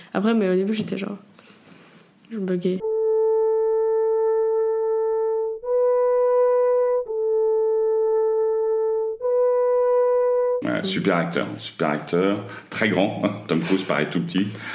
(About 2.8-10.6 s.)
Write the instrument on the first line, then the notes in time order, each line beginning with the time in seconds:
horn
2.80 A4
5.62 B4
7.06 A4
9.20 B4